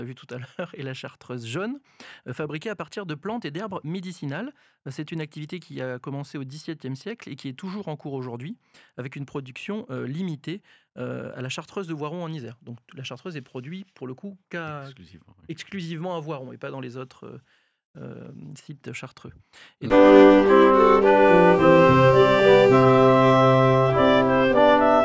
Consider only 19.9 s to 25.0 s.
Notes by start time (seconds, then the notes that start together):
19.90 G3 B3 D4 G4
20.47 C4 E4
20.73 F#4 A4
21.01 D4 G4 B4
21.28 F3
21.57 E3 C4 C5
21.87 C3
22.12 G3 D5
22.42 B3
22.68 C3 C4 E5
23.92 C4 E4 D5
24.25 C5
24.50 B3 D4 D5
24.79 E5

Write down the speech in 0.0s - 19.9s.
a vue tout à l'heure et la chartreuse jaune, euh, fabriquées à partir de plantes et d'herbes médicinales. Euh, C'est une activité qui a commencé au XVIIe siècle et qui est toujours en cours aujourd'hui, avec une production limitée à la chartreuse de Voiron en Isère. Donc la chartreuse est produite pour le coup qu'à Exclusivement. oui. exclusivement à Voiron et pas dans les autres sites chartreux. Et Mm.